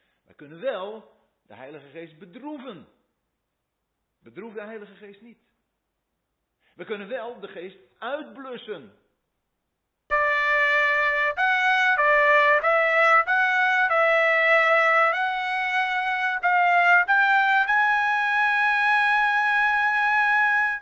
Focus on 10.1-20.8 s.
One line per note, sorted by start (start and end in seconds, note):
10.10 11.36 D5
11.36 11.97 F#5
11.97 12.60 D5
12.62 13.25 E5
13.26 13.89 F#5
13.89 15.12 E5
15.12 16.39 F#5
16.42 17.05 F5
17.07 17.66 G5
17.66 20.82 G#5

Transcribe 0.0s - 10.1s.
Wij kunnen wel de Heilige Geest bedroeven. Bedroef de Heilige Geest niet. We kunnen wel de geest uitblussen.